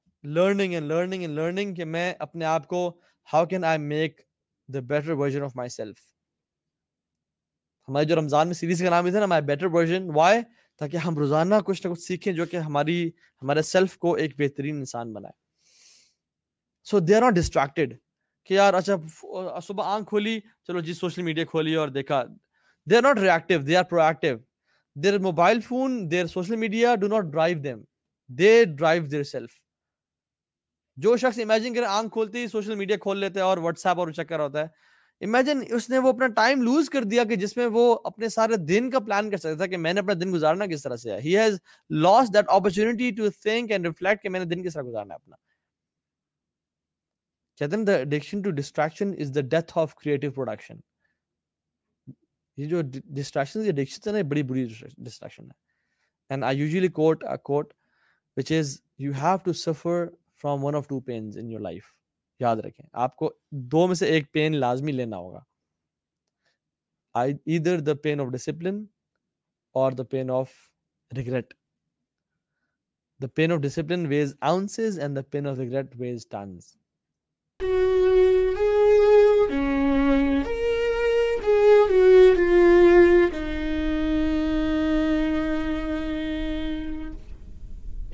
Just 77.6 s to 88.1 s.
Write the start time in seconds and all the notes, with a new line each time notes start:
77.60 F#4
78.55 G#4
79.49 C#4
80.44 A#4
81.42 G#4
81.88 F#4
82.35 F4
83.31 D#4